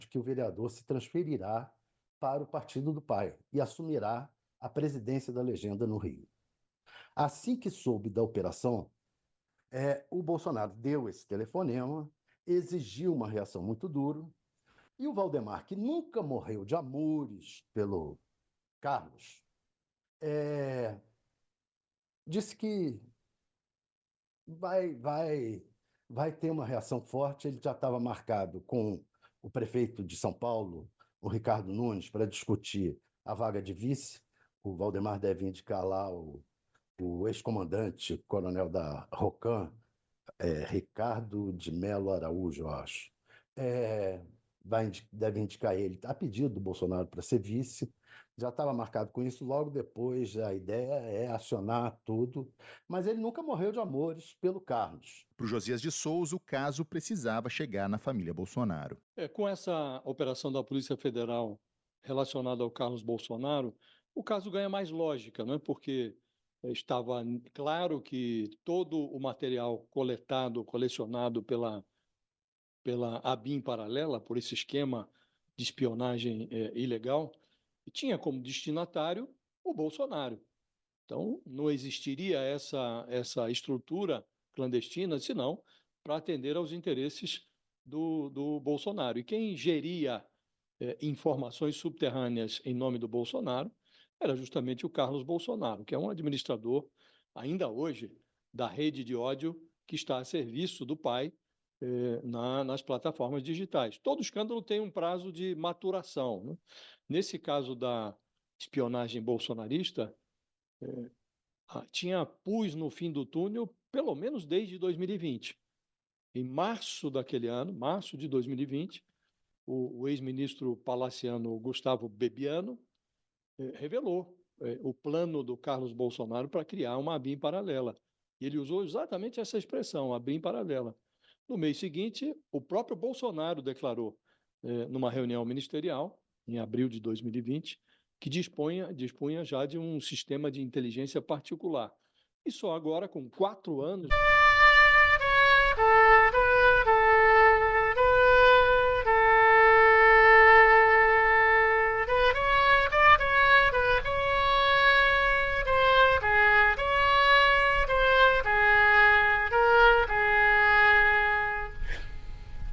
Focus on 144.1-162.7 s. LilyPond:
\new Staff \with { instrumentName = "oboe" } { \time 4/4 \tempo 4 = 109 d''2 cis''4 a'4 | b'4 a'2 b'4~ | b'4 a'2.~ | a'2~ a'8 b'8 cis''4 |
d''8 cis''4 b'8 cis''2~ | cis''4 c''4 gis'4 cis''4~ | cis''4 c''4 gis'2 | ais'4 gis'2. | }